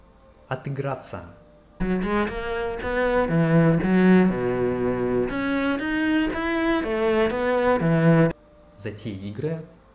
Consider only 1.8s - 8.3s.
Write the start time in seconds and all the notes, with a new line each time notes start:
1.80 F#3
2.02 G#3
2.28 A#3
2.82 B3
3.29 E3
3.82 F#3
4.29 B2
5.29 C#4
5.79 D#4
6.33 E4
6.83 A3
7.30 B3
7.80 E3